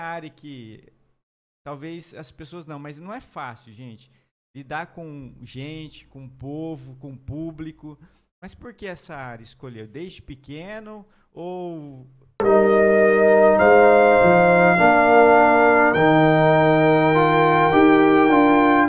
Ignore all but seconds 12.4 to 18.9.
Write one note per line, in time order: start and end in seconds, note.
12.40 13.58 G3
12.40 14.77 D#4
12.40 13.58 A#4
12.40 13.58 D#5
13.58 14.18 G#3
13.58 14.76 C5
13.58 15.93 F5
14.22 14.78 F3
14.77 15.94 A#3
14.77 15.95 D4
14.77 18.88 A#4
15.93 17.70 D#3
15.93 17.14 D#4
15.93 18.87 G5
17.14 17.72 F4
17.72 18.29 D#4
17.72 18.30 G4
18.29 18.88 D4
18.29 18.88 F4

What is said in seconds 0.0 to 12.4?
área que talvez as pessoas não, mas não é fácil, gente. Lidar com gente, com povo, com público. Mas por que essa área escolheu? Desde pequeno ou